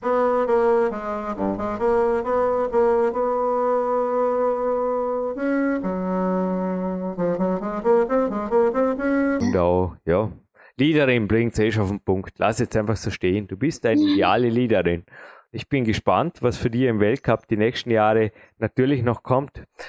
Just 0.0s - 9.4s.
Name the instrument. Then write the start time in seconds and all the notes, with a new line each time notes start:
bassoon
0.02 B3
0.46 A#3
0.90 G#3
1.36 G2
1.57 G#3
1.78 A#3
2.23 B3
2.71 A#3
3.12 B3
5.35 C#4
5.82 F#3
7.16 F3
7.38 F#3
7.59 G#3
7.83 A#3
8.08 C4
8.29 G#3
8.49 A#3
8.73 C4
8.97 C#4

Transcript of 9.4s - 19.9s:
Und auch, ja, Liederin bringt eh schon auf den Punkt. Lass jetzt einfach so stehen. Du bist eine ideale Liederin. Ich bin gespannt, was für dich im Weltcup die nächsten Jahre natürlich noch kommt.